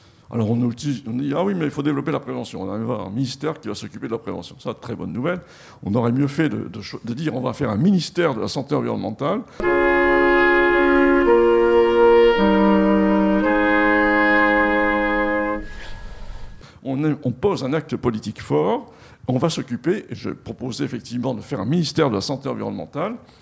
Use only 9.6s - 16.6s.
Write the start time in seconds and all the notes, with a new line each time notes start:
9.60 C#3 F4 G#4 C#5
10.71 C#4
11.24 A#3 A#4
12.35 G3 D#4
13.41 G#3 G#4 C5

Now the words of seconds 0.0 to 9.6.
Alors on nous dit, ah oui, mais il faut développer la prévention. On a un ministère qui va s'occuper de la prévention. Ça, très bonne nouvelle. On aurait mieux fait de, dire on va faire un ministère de la santé environnementale.